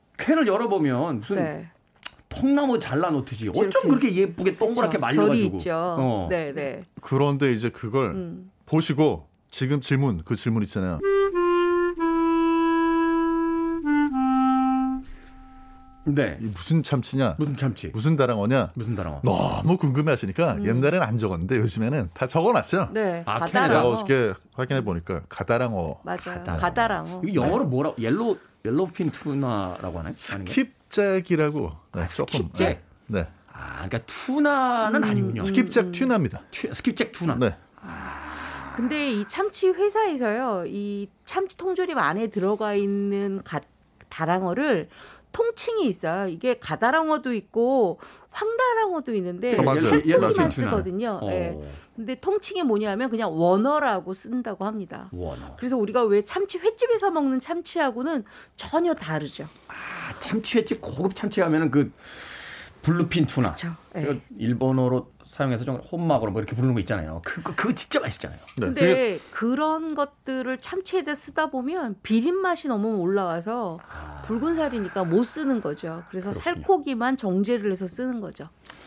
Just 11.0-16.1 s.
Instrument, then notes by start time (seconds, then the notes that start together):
clarinet
11.00 G4
11.31 F4
11.96 E4
13.82 D4
14.08 C4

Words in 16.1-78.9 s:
네. 이 무슨 참치냐? 무슨 참치? 무슨 다랑어냐? 무슨 다랑어? 너무 궁금해하시니까 옛날에는 안 적었는데 요즘에는 다 적어놨어요. 음. 네. 아, 제가 가다랑어. 어저께 확인해 보니까 가다랑어 맞아요. 가다랑어. 가다랑어. 이거 영어로 뭐라고? yellow yellowfin tuna라고 하나요? 아닌가요? skipjack이라고 네, 아, 조금, skipjack? 네. 네. 아, 그러니까 tuna는 아니군요. skipjack tuna입니다. tu- skipjack tuna. 네. 근데 이 참치 회사에서요, 이 참치 통조림 안에 들어가 있는 가, 다랑어를 통칭이 있어요. 이게 가다랑어도 있고 황다랑어도 있는데. 살코기만 yellowfin tuna. 쓰거든요. 어. 예. 근데 통칭이 뭐냐면 그냥 원어라고 쓴다고 합니다. 원어. 그래서 우리가 왜 참치 횟집에서 먹는 참치하고는 전혀 다르죠. 아, 참치 횟집 고급 참치 하면은 그 bluefin tuna. 그렇죠. 예. 일본어로 사용해서 좀 本マグロ 뭐 이렇게 부르는 거 있잖아요. 그거 그거 진짜 맛있잖아요. 네. 근데 그게 그런 것들을 참치에다 쓰다 보면 비린 맛이 너무 올라와서 붉은 살이니까 못 쓰는 거죠. 그래서 그렇군요. 살코기만 정제를 해서 쓰는 거죠.